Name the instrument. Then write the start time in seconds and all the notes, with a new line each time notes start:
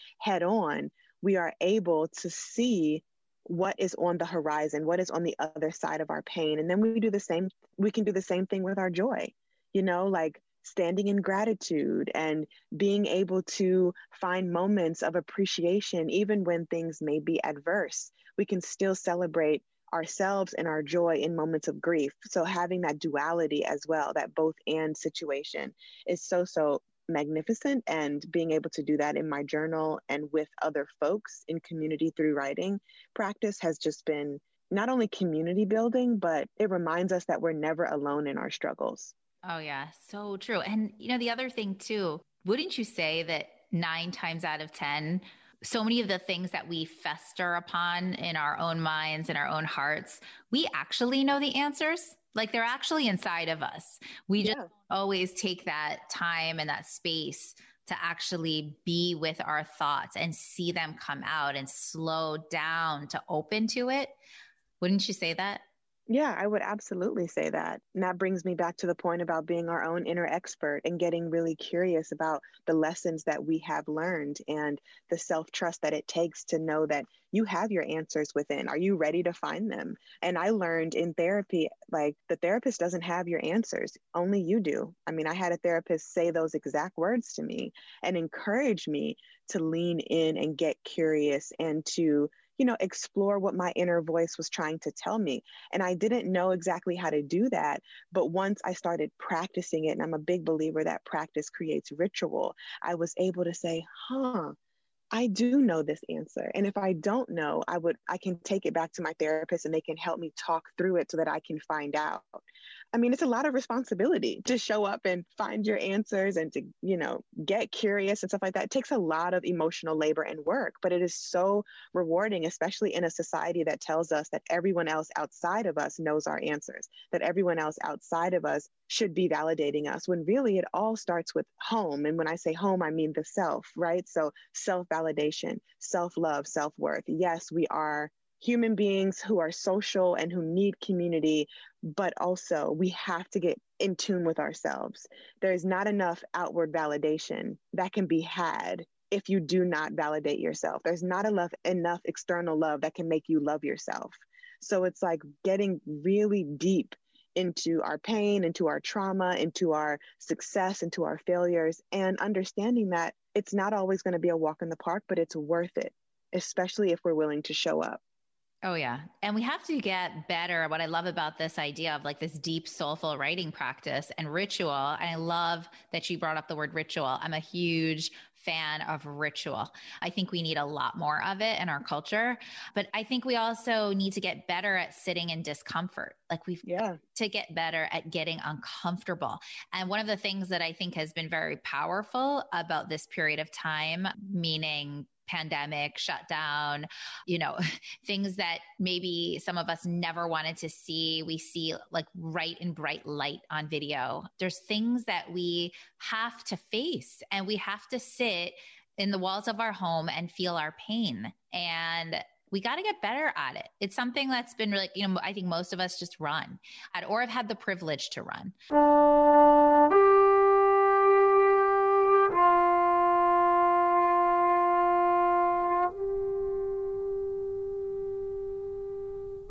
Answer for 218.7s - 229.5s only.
trombone
218.70 D4
219.90 G4
222.31 F4
225.90 G4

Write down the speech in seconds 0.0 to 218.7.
head on, we are able to see what is on the horizon, what is on the other side of our pain. And then we do the same, we can do the same thing with our joy. You know, like standing in gratitude and being able to find moments of appreciation, even when things may be adverse. We can still celebrate ourselves and our joy in moments of grief. So, having that duality as well, that both and situation is so, so magnificent. And being able to do that in my journal and with other folks in community through writing practice has just been not only community building, but it reminds us that we're never alone in our struggles. Oh, yeah. So true. And, you know, the other thing too, wouldn't you say that nine times out of 10, so many of the things that we fester upon in our own minds and our own hearts, we actually know the answers. Like they're actually inside of us. We just always take that time and that space to actually be with our thoughts and see them come out and slow down to open to it. Wouldn't you say that? Yeah, I would absolutely say that. And that brings me back to the point about being our own inner expert and getting really curious about the lessons that we have learned and the self trust that it takes to know that you have your answers within. Are you ready to find them? And I learned in therapy, like the therapist doesn't have your answers, only you do. I mean, I had a therapist say those exact words to me and encourage me to lean in and get curious and to you know, explore what my inner voice was trying to tell me. And I didn't know exactly how to do that. But once I started practicing it, and I'm a big believer that practice creates ritual, I was able to say, huh, I do know this answer. And if I don't know, I would I can take it back to my therapist and they can help me talk through it so that I can find out. I mean, it's a lot of responsibility to show up and find your answers and to, you know, get curious and stuff like that. It takes a lot of emotional labor and work, but it is so rewarding, especially in a society that tells us that everyone else outside of us knows our answers, that everyone else outside of us should be validating us when really it all starts with home. And when I say home, I mean the self, right? So self validation, self love, self worth. Yes, we are human beings who are social and who need community, but also we have to get in tune with ourselves. There's not enough outward validation that can be had if you do not validate yourself. There's not enough enough external love that can make you love yourself. So it's like getting really deep into our pain, into our trauma, into our success, into our failures, and understanding that it's not always going to be a walk in the park, but it's worth it, especially if we're willing to show up. Oh, yeah. And we have to get better. What I love about this idea of like this deep, soulful writing practice and ritual. And I love that you brought up the word ritual. I'm a huge fan of ritual. I think we need a lot more of it in our culture. But I think we also need to get better at sitting in discomfort. Like we've yeah. to get better at getting uncomfortable. And one of the things that I think has been very powerful about this period of time, meaning pandemic, shutdown, you know, things that maybe some of us never wanted to see. We see like right in bright light on video. There's things that we have to face and we have to sit in the walls of our home and feel our pain. And we got to get better at it. It's something that's been really, you know, I think most of us just run at, or have had the privilege to run.